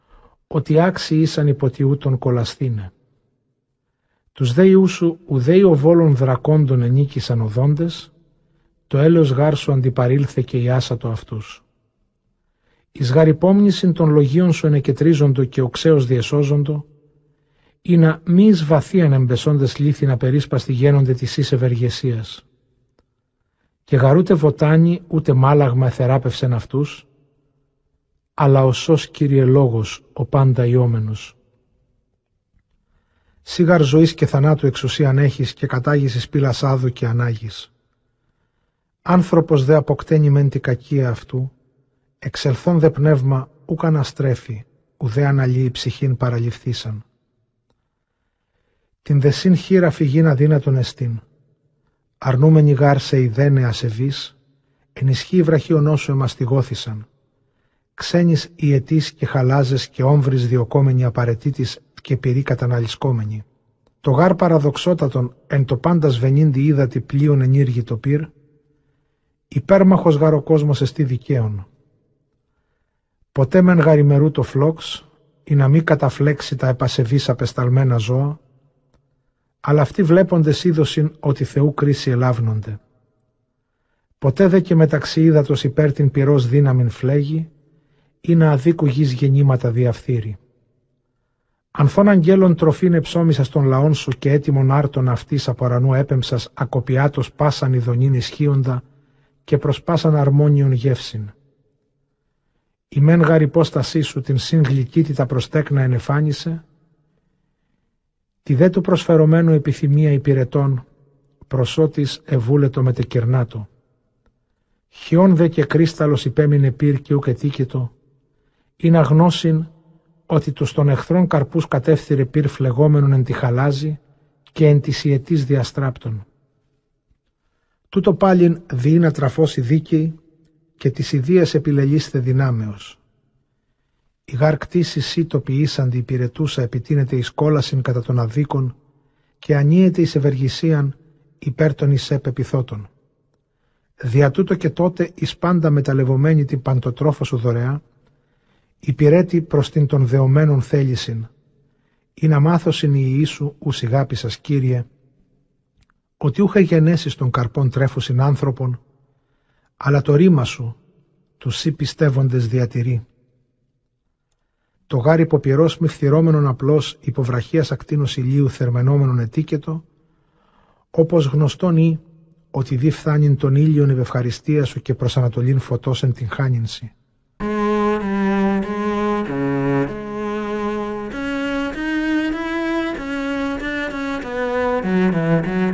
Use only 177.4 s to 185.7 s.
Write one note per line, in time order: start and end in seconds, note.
177.40 178.00 G#3
178.00 178.62 G3
178.63 179.25 G#3
179.28 179.87 C#3
179.87 181.11 G#3
181.11 181.73 C#4
181.74 182.32 D#4
182.32 182.94 E4
182.97 183.59 C#4
183.60 183.91 D4
183.91 184.22 C#4
184.22 184.83 B3
184.83 185.12 F#3
185.12 185.43 E3
185.45 185.73 F#3